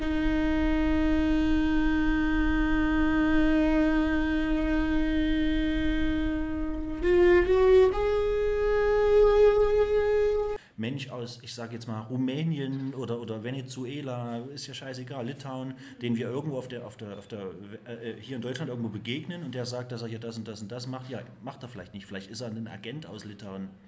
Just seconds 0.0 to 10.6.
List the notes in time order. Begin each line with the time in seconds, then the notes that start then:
0.00 D#4
7.02 F4
7.46 F#4
7.92 G#4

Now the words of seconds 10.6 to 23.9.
Mensch aus, ich sage jetzt mal, Rumänien oder, oder Venezuela, ist ja scheißegal, Litauen, den wir irgendwo auf der, auf der, auf der, äh, hier in Deutschland irgendwo begegnen und der sagt, dass er hier das und das und das macht, ja, macht er vielleicht nicht. Vielleicht ist er ein Agent aus Litauen,